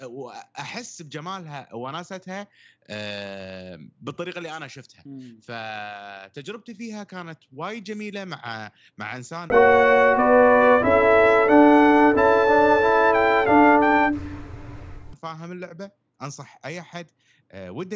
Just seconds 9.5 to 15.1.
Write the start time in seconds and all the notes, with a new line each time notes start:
9.50 A#3 F#4 C#5 F#5
10.16 B3 B4 D5
10.80 C#4 E4 A4 E5
11.47 D4 F#5
12.15 C#4 E4 A5
12.47 D4
12.80 E4
13.13 G5
13.46 D4 F5
13.80 G5